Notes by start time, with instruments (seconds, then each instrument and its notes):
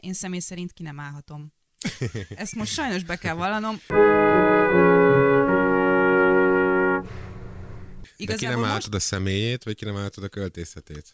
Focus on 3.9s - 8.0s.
3.90 tuba G#3, horn D#4, trombone G#4, trumpet B4
4.31 tuba F#3
4.68 tuba F3, trombone C#4, horn G#4
5.09 tuba C#3
5.46 tuba F#3, horn F#4, trumpet A#4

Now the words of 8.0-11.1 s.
Igazából De ki nem most... a személyét, vagy ki nem állhatod a költészetét?